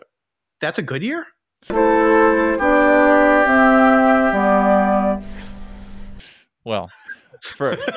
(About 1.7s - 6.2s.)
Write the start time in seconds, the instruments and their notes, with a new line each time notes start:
1.70 bassoon A3, clarinet E4, oboe A4, flute C5
2.57 bassoon B3, clarinet D4, oboe G4, flute D5
3.44 clarinet C4, bassoon C4, flute E5
4.31 bassoon G3, clarinet B3, flute D5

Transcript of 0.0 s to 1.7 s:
Uh, that's a good year